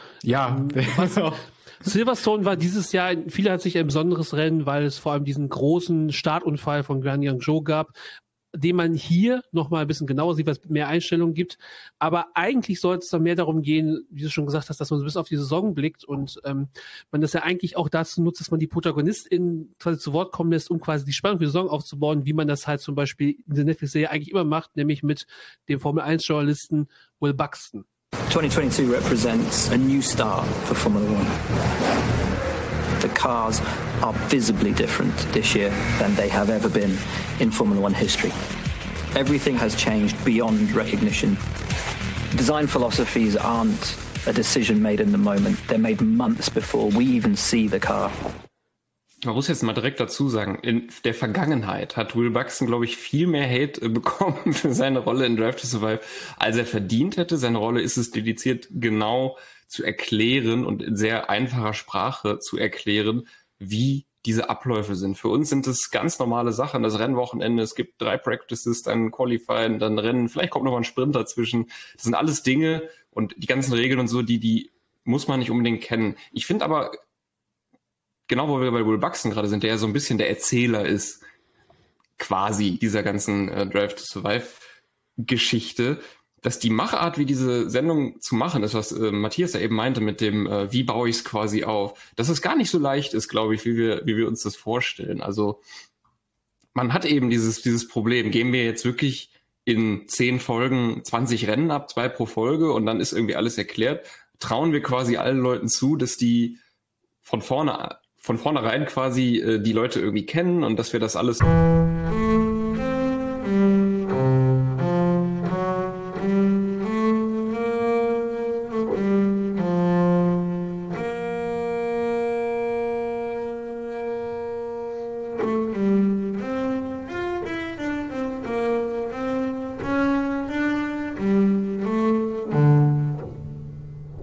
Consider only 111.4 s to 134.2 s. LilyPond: \new Staff \with { instrumentName = "double bass" } { \time 4/4 \tempo 4 = 88 e4 a4 c'4 g4 | c4 f4 fis4 g4 | a4 ais4.~ ais16 a16 g4 | f2 ais2~ |
ais1~ | ais8 a8 g4 c'4 f'8 e'8 | d'8 c'8 ais4 c'4 cis'4 | d'4 g4 a4 d4 | }